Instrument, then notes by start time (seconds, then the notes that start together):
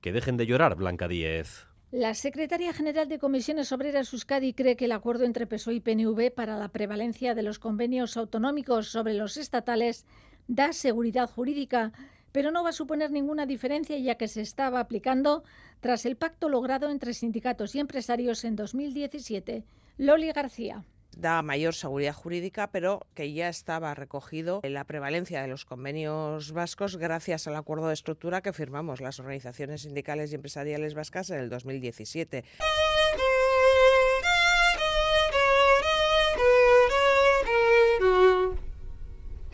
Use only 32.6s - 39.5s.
violin
32.60 D#5
33.17 C5
34.22 F5
34.77 D#5
35.32 C#5
35.82 D#5
36.37 B4
36.89 C#5
37.45 A#4
37.99 F#4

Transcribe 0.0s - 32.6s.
que dejen de llorar, Blanca Díez. La secretaria general de Comisiones Obreras Euskadi cree que el acuerdo entre PSOE y PNV para la prevalencia de los convenios autonómicos sobre los estatales da seguridad jurídica, pero no va a suponer ninguna diferencia ya que se estaba aplicando tras el pacto logrado entre sindicatos y empresarios en 2017. Loli García da mayor seguridad jurídica, pero que ya estaba recogido en la prevalencia de los convenios vascos gracias al acuerdo de estructura que firmamos las organizaciones sindicales y empresariales vascas en el 2017.